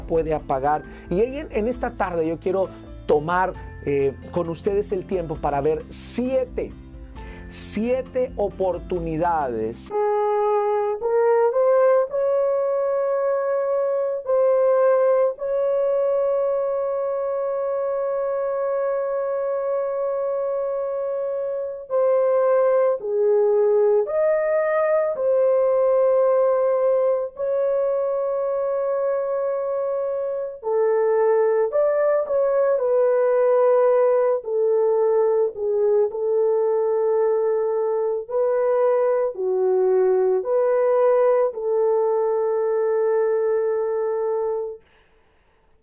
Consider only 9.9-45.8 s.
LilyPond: \new Staff \with { instrumentName = "horn" } { \time 4/4 \tempo 4 = 55 gis'4 ais'8 c''8 cis''2 | c''4 cis''2.~ | cis''2. c''4 | gis'4 dis''4 c''2 |
cis''2. a'4 | d''8 cis''8 b'4. a'4 gis'8 | a'2 b'4 fis'4 | b'4 a'2. | }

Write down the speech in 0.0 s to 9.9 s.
puede apagar. Y en, esta tarde yo quiero tomar eh, con ustedes el tiempo para ver siete siete oportunidades